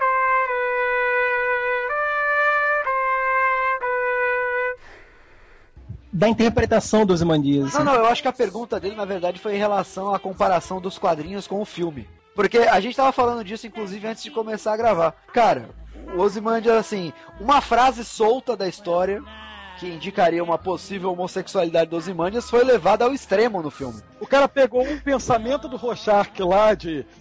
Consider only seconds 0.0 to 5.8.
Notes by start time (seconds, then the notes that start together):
0.00 C5
0.46 B4
1.89 D5
2.85 C5
3.81 B4